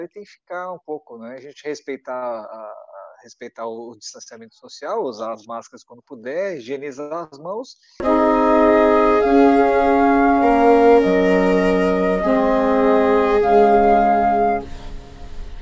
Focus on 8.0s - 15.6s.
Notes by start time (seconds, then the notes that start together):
8.00 C4 D#4 G#4 D#5
9.21 C#4 F5
10.41 A#3 A#4
11.01 F#3 D#5
12.20 G#3 C4 G#4
13.40 C#3 G#3 F5